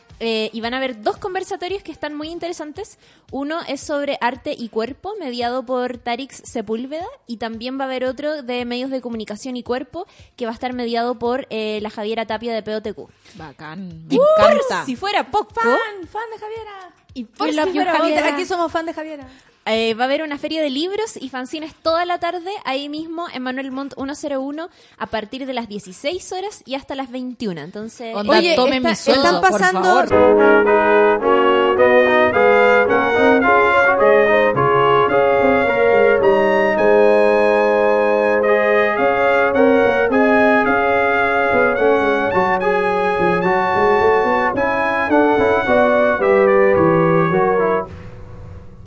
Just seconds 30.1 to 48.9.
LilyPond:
<<
  \new Staff \with { instrumentName = "trumpet" } { \time 4/4 \tempo 4 = 108 gis'8 ais'8 b'4 cis''4 dis''4 | f''4 fis''4 f''4 dis''4 | cis''4 f''2 ais''4 | gis''2. dis''4 |
f''4 fis''4 gis''4 f''4~ | f''4 fis''4 a''8 gis''4. | a''2 gis''4 fis''4~ | fis''4 e''8 d''8 cis''2 | }
  \new Staff \with { instrumentName = "horn" } { \time 4/4 dis'4 gis'4 fis'2 | b'4 ais'4 gis'8 cis''4 c''8 | gis'4 cis''2. | c''1 |
cis''2 dis''4 cis''4~ | cis''1~ | cis''2. a'4 | d''4 b'2 ais'4 | }
  \new Staff \with { instrumentName = "trombone" } { \time 4/4 b8 cis'8 dis'4 cis'4 b8 dis'8 | gis'4 cis'8 dis'8 f'8. fis'16 gis'8 dis'8 | f'4 gis'4 ais'4 dis'4~ | dis'2. gis'4~ |
gis'4 ais'4 gis'2~ | gis'4 cis'4 fis'8 gis'4. | fis'2 e'4 d'8 e'8 | fis'4 g'2 fis'8 e'8 | }
  \new Staff \with { instrumentName = "tuba" } { \time 4/4 gis2 ais4 b4 | gis4 ais8 c'8 cis'4 gis4 | cis4 cis'8 c'8 ais8 gis8 g4 | gis1 |
cis'4 c'8 ais8 c'4 cis'4~ | cis'8 b8 a8 gis8 fis4. f8 | fis8 gis8 a8 b8 cis'4 d'8 cis'8 | b4 g4 e4 fis4 | }
>>